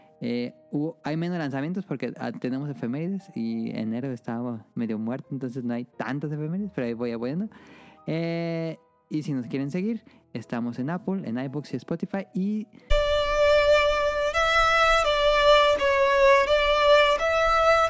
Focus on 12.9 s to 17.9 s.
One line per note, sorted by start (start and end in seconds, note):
12.90 14.33 D5
14.33 15.04 E5
15.04 15.76 D5
15.79 16.46 C#5
16.46 17.18 D5
17.19 17.90 E5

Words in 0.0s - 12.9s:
eh, hubo- hay menos lanzamientos porque ah, tenemos efemérides y enero estaba medio muerto, entonces no hay tantas efemérides, pero ahí voy apoyando. Eh, y si nos quieren seguir, estamos en Apple, en iBooks y Spotify. Y